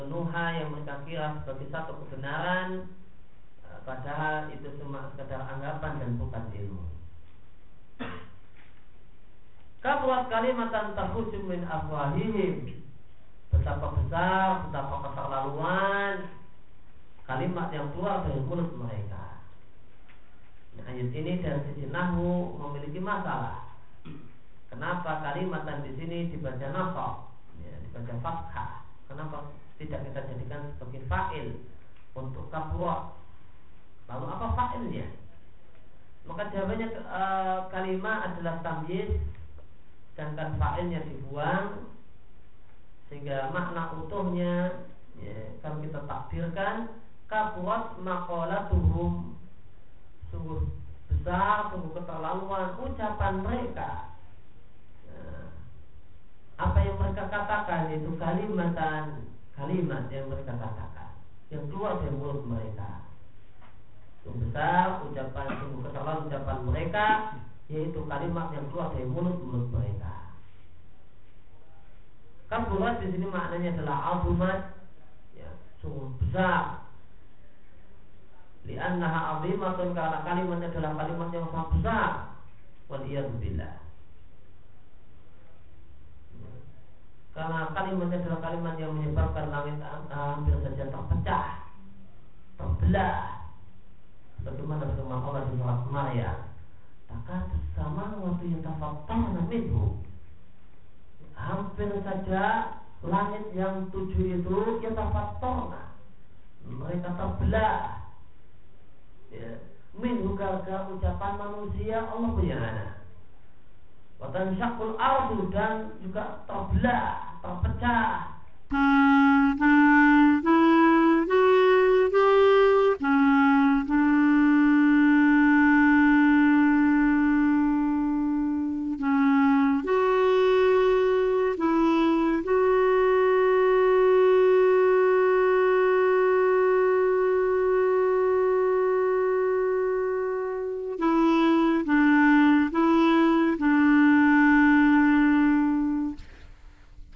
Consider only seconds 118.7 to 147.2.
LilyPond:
\new Staff \with { instrumentName = "clarinet" } { \time 4/4 \tempo 4 = 70 cis'4 d'4 e'4 fis'4 | g'4 cis'4 d'2~ | d'1 | cis'4 fis'2 e'4 |
fis'1~ | fis'1~ | fis'2 e'4 d'4 | e'4 d'2. | }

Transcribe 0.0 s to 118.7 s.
nuha yang mereka kira sebagai satu kebenaran eh, padahal itu cuma sekedar anggapan dan bukan ilmu. Kabuat kalimatan tahujum min afwahihim Betapa besar, betapa keterlaluan Kalimat yang keluar dari mulut mereka Nah, ayat ini dari sisi nahu memiliki masalah. Kenapa kalimat di sini dibaca nasab, ya, dibaca fathah? Kenapa tidak kita jadikan sebagai fa'il untuk kapura? Lalu apa fa'ilnya? Maka jawabannya e, kalimat adalah tamyiz sedangkan fa'ilnya dibuang sehingga makna utuhnya ya, kalau kita takdirkan kabuat maqalatuhum sungguh besar, sungguh keterlaluan ucapan mereka. Nah, apa yang mereka katakan itu kalimatan kalimat yang mereka katakan yang keluar dari mulut mereka. Sungguh besar ucapan sungguh keterlaluan ucapan mereka yaitu kalimat yang keluar dari mulut mulut mereka. Kan di sini maknanya adalah azumat, ya, sungguh besar, li'annaha azimatun karena kalimatnya adalah kalimat yang sangat besar. Wal billah karena kalimatnya adalah kalimat yang menyebabkan langit hampir saja terpecah terbelah bagaimana firman Allah di surat Maryam takut sama waktu yang tafattarna minhu hampir saja langit yang tujuh itu kita fattorna mereka terbelah. Ya, min gara ucapan manusia Allah punya anak Watan syakul ardu dan juga terbelah, terpecah